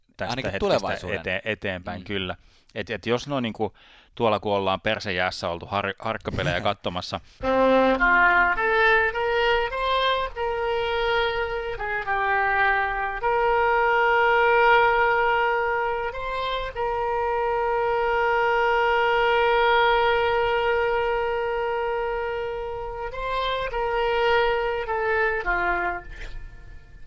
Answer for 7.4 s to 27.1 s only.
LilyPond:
\new Staff \with { instrumentName = "oboe" } { \time 4/4 \tempo 4 = 103 c'4 f'4 a'4 ais'4 | c''4 ais'2~ ais'8 gis'8 | g'2 ais'2~ | ais'2. c''4 |
ais'1~ | ais'1~ | ais'2. c''4 | ais'2 a'4 f'4 | }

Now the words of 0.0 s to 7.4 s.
tästä Ainakin hetkestä eteen, eteenpäin mm. kyllä. Et, et jos no niinku, tuolla kun ollaan persejäässä oltu har, harkkapelejä katsomassa